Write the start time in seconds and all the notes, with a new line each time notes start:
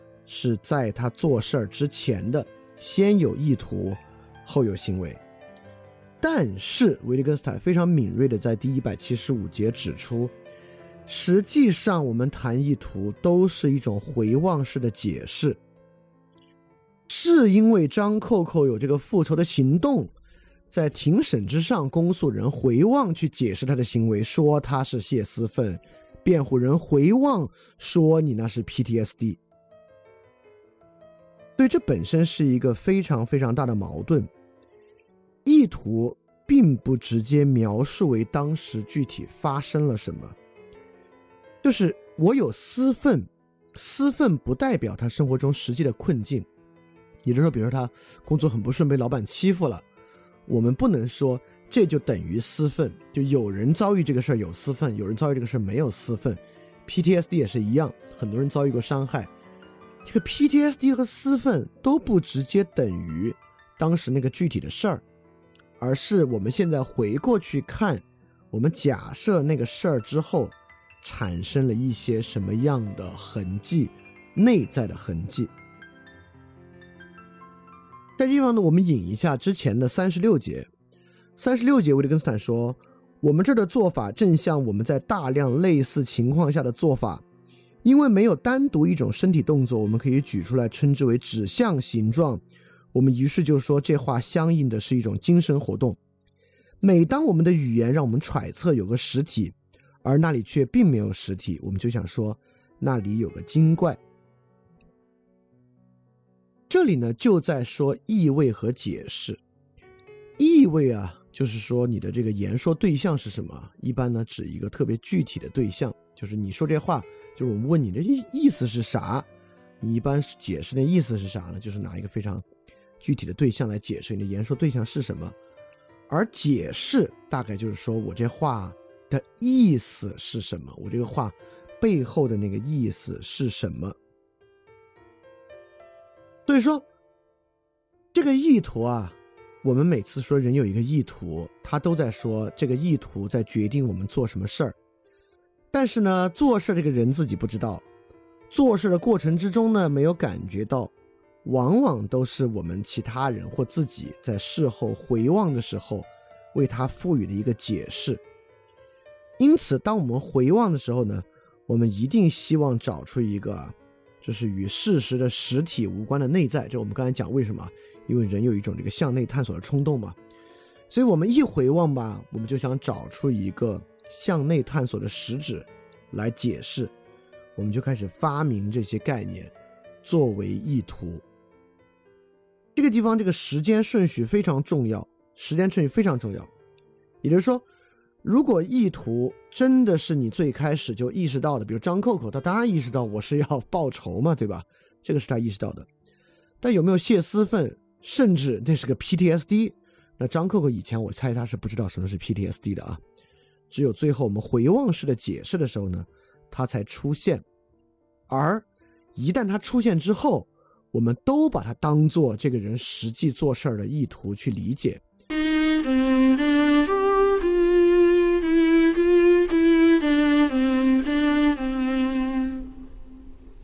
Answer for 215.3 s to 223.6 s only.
215.30 D#4
215.84 C4
216.37 D4
216.87 G4
217.41 F4
218.42 E4
218.95 F4
219.50 E4
220.01 D4
220.49 C4
221.05 D4
221.56 C4